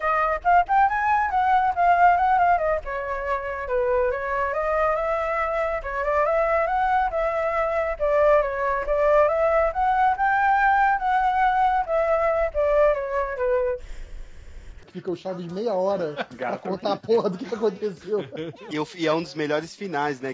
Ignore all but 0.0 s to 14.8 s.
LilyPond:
\new Staff \with { instrumentName = "flute" } { \time 4/4 \tempo 4 = 139 dis''4 f''8 g''8 gis''4 fis''4 | f''4 fis''8 f''8 dis''8 cis''4.~ | cis''8 b'4 cis''4 dis''4 e''8~ | e''4. cis''8 d''8 e''4 fis''8~ |
fis''8 e''2 d''4 cis''8~ | cis''8 d''4 e''4 fis''4 g''8~ | g''4. fis''2 e''8~ | e''4 d''4 cis''4 b'4 | }